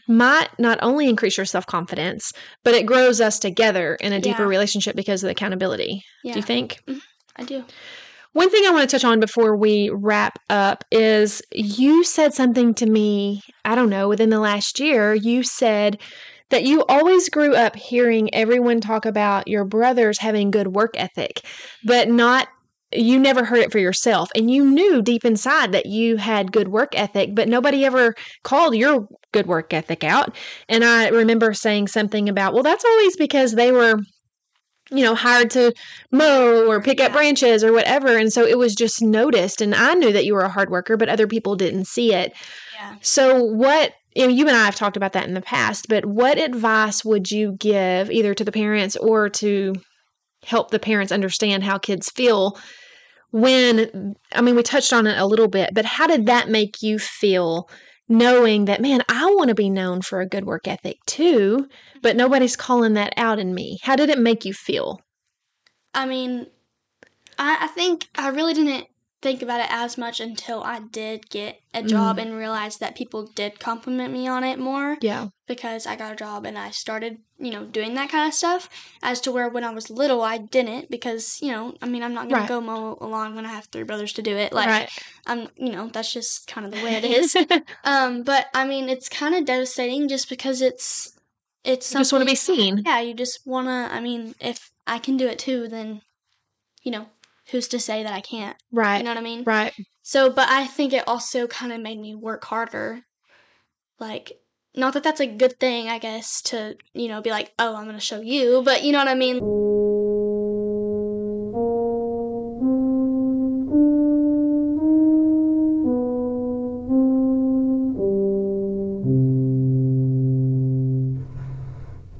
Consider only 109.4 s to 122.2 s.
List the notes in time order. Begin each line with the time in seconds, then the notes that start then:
109.40 G#3
111.53 A#3
112.59 C4
113.70 D4
114.76 D#4
115.83 B3
116.88 C4
117.97 G3
119.03 C3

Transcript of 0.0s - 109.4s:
might not only increase your self confidence, but it grows us together in a deeper Yeah. relationship because of the accountability. Yeah, Do you think? I do. One thing I want to touch on before we wrap up is you said something to me, I don't know, within the last year. You said that you always grew up hearing everyone talk about your brothers having good work ethic, but not you never heard it for yourself. And you knew deep inside that you had good work ethic but nobody ever called your good work ethic out. And i remember saying something about well that's always because they were you know hired to mow or pick up branches or whatever. And so it was just noticed and i knew that you were a hard worker but other people didn't see it. Yeah. so what you, know, you and I have talked about that in the past, but what advice would you give either to the parents or to help the parents understand how kids feel when I mean we touched on it a little bit, but how did that make you feel knowing that man, I want to be known for a good work ethic too, but mm-hmm. nobody's calling that out in me. How did it make you feel? I mean, I, I think I really didn't think about it as much until I did get a job Mm. and realized that people did compliment me on it more Yeah. because I got a job and I started, you know, doing that kind of stuff. As to where when I was little, I didn't because, you know, I mean, I'm not going Right. to go mow a lawn when I have three brothers to do it. Like, right. I'm, you know, that's just kind of the way it is. um, but I mean, it's kind of devastating just because it's, it's You just want to be seen. yeah, you just wanna. I mean, if I can do it too, then you know, who's to say that I can't? Right. You know what I mean? Right. So, but I think it also kind of made me work harder. Like, not that that's a good thing, I guess, to you know be like, oh, I'm gonna show you, but you know what I mean?